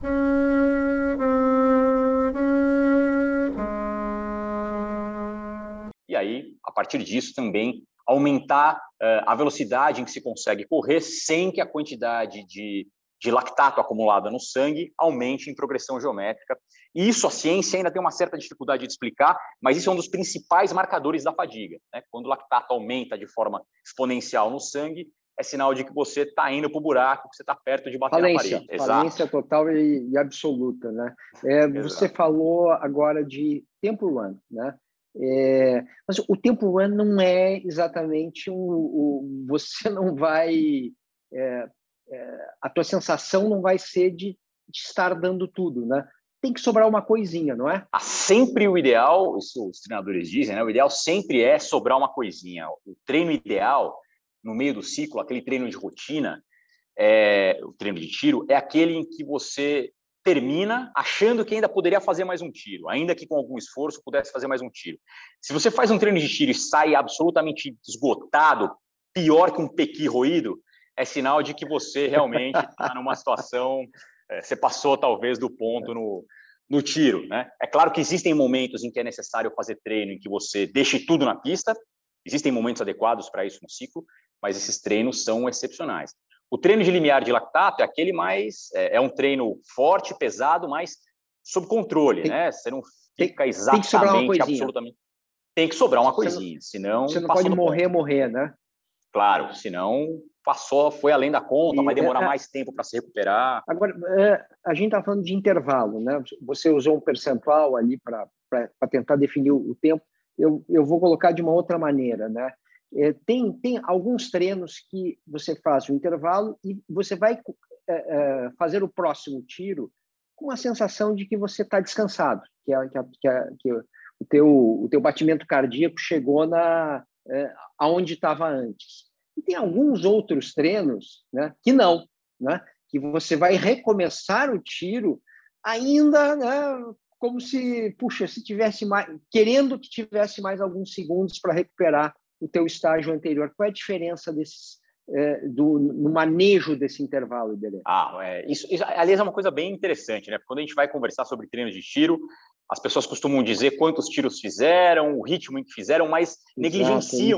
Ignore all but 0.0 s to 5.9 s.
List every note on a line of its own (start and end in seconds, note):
0.02 1.18 C#4
1.18 2.33 C4
2.33 3.50 C#4
3.56 5.91 G#3